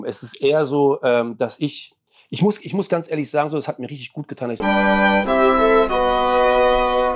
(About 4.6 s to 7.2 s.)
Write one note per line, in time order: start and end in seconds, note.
4.60 5.24 G3
4.60 5.24 D4
4.60 5.26 B4
4.60 5.25 G5
5.24 5.88 C4
5.24 5.89 E4
5.24 5.57 G4
5.24 5.88 E5
5.57 5.89 A4
5.88 7.15 B3
5.88 7.15 F#4
5.88 7.15 B4
5.88 7.15 D#5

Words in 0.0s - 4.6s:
Es ist eher so, ähm, dass ich, ich muss, ich muss ganz ehrlich sagen, so, es hat mir richtig gut getan, dass